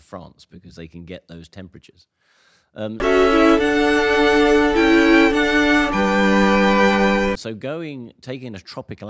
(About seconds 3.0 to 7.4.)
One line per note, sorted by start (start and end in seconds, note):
3.00 3.58 C#4
3.00 3.30 F#4
3.00 5.91 A4
3.00 3.59 E5
3.31 3.60 E4
3.58 4.74 D4
3.58 4.75 F#5
4.74 5.31 C#4
4.74 5.31 E4
4.74 5.33 G5
5.31 5.89 D4
5.31 7.35 D4
5.31 5.91 F#5
5.91 7.35 G3
5.91 7.35 B4
5.91 7.35 G5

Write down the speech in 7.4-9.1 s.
so going, taking a tropical